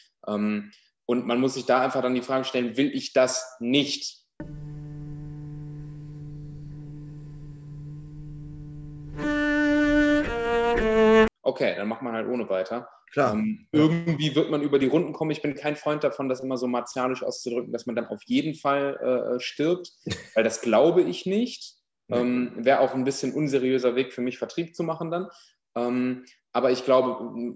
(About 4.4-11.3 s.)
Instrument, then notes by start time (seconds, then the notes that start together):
cello
4.40 D3
9.22 D4
10.26 A#3
10.79 A3